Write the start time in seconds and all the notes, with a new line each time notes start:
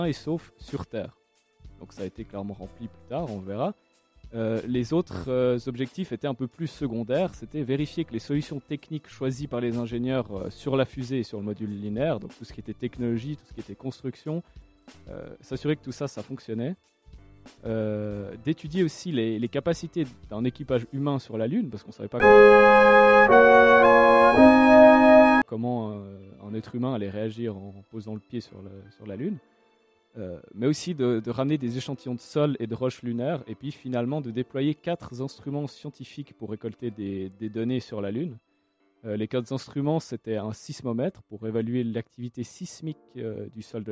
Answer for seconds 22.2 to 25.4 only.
22.20 G#3 G#4 C5 G#5
23.26 A#3 F#4 C#5 F#5
23.80 F4 G#5
24.35 C4 D#4 D#5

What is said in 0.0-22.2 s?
et sauf sur Terre. Donc ça a été clairement rempli plus tard, on verra. Euh, les autres euh, objectifs étaient un peu plus secondaires. C'était vérifier que les solutions techniques choisies par les ingénieurs euh, sur la fusée et sur le module linéaire, donc tout ce qui était technologie, tout ce qui était construction, s'assurer que tout ça, ça fonctionnait. d'étudier aussi les, capacités d'un équipage humain sur la Lune, parce qu'on ne savait pas